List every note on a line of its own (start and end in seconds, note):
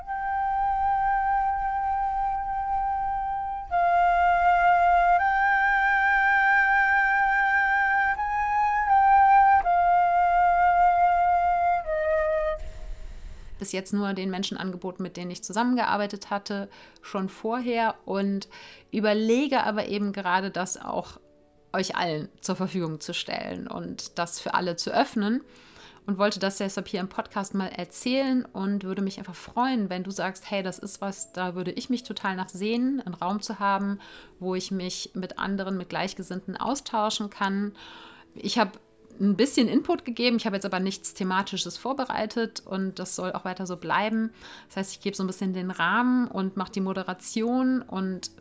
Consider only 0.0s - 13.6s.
0.00 3.70 G5
3.70 5.18 F5
5.18 8.14 G5
8.16 8.88 G#5
8.88 9.62 G5
9.63 11.84 F5
11.84 12.58 D#5